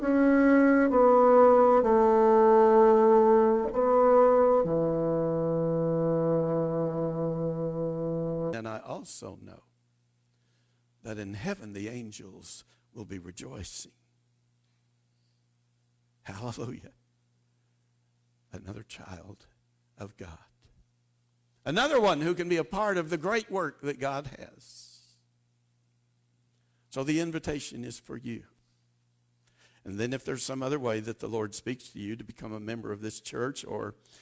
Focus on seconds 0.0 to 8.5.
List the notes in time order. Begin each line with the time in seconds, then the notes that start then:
0.00 C#4
0.90 B3
1.82 A3
3.72 B3
4.64 E3